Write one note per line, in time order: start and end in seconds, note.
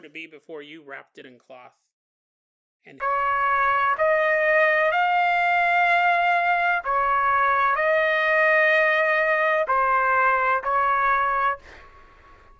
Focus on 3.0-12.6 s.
3.00 3.95 C#5
3.98 4.91 D#5
4.91 6.82 F5
6.84 7.75 C#5
7.75 9.66 D#5
9.67 10.62 C5
10.63 11.58 C#5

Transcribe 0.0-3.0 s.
it be before you wrapped it in cloth and